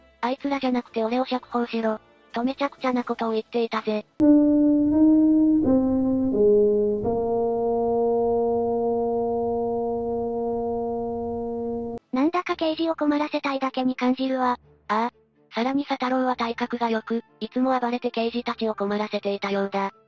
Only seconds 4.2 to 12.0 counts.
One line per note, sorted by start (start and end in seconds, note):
4.20 4.91 D4
4.91 5.61 D#4
5.64 6.32 C4
6.32 7.02 G#3
7.04 11.98 A#3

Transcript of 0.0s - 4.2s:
あいつらじゃなくて俺を釈放しろ、とめちゃくちゃなことを言っていたぜ。